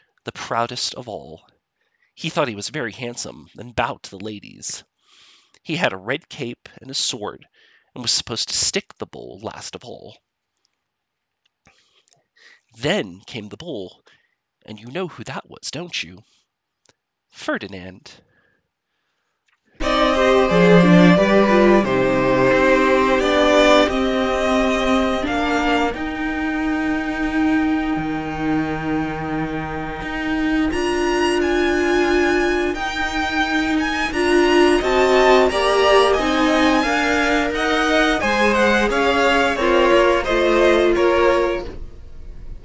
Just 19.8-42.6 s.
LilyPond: <<
  \new Staff \with { instrumentName = "violin" } { \time 4/4 \tempo 4 = 88 dis''4 d''2 c''4~ | c''4 d''4 dis''2 | f''4 g''2.~ | g''1 |
ais''4 gis''2 g''4~ | g''8 gis''8 ais''4 a''4 ais''4 | gis''2 fis''4 gis''8 fis''8 | f''4 cis''4 dis''4 cis''4 | }
  \new Staff \with { instrumentName = "violin" } { \time 4/4 d''8 c''4. b'4 g'4~ | g'1 | ais'1~ | ais'1~ |
ais'1~ | ais'2 dis''4 d''4 | dis''4 f''4 dis''4 c''4 | cis''4 f'4 c''4 ais'4 | }
  \new Staff \with { instrumentName = "viola" } { \time 4/4 dis'8 g'8 gis'8 d'8 g'8 f'8 dis'4~ | dis'4 d'4 c'2 | d'4 dis'2.~ | dis'1 |
f'2. dis'4~ | dis'4 f'4 fis'4 g'4 | dis'4 ais'2 gis'4~ | gis'4 ais'4 f'2 | }
  \new Staff \with { instrumentName = "cello" } { \time 4/4 c'4 f4 g4 c4 | c'4 b4 c'2 | ais4 dis'2. | dis2. dis'4 |
d'2. dis'4~ | dis'4 d'4 c'4 ais4 | c'4 d'4 dis'4 gis4 | cis'4 c'8 ais8 a4 ais4 | }
>>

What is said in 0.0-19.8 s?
the proudest of all. He thought he was very handsome, and bowed to the ladies. He had a red cape and a sword, and was supposed to stick the bull last of all. Then came the bull, and you know who that was, don't you? Ferdinand.